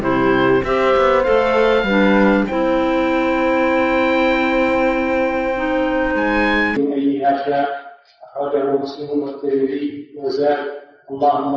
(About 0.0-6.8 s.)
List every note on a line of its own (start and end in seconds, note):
0.00 0.61 C3
0.00 0.61 E4
0.00 0.64 G4
0.00 0.64 C5
0.64 0.95 C4
0.64 1.23 G4
0.64 1.85 C5
0.64 1.23 E5
0.96 1.27 B3
1.23 1.83 A3
1.23 1.85 A4
1.23 2.45 F5
1.83 2.44 G3
1.83 2.46 B4
1.89 2.48 D4
2.46 6.14 C4
2.46 5.55 E4
2.46 6.76 C5
2.46 6.13 G5
5.55 6.77 D#4
6.14 6.75 G#3
6.14 6.77 G#5